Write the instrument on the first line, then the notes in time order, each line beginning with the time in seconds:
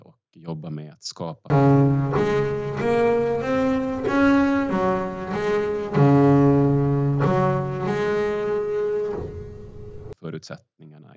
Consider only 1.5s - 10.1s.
double bass
1.50 C#3
2.16 G#3
2.80 A#3
3.41 C4
4.07 C#4
4.69 F#3
5.33 G#3
5.95 C#3
7.24 F#3
7.86 G#3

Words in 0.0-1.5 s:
och jobba med att skapa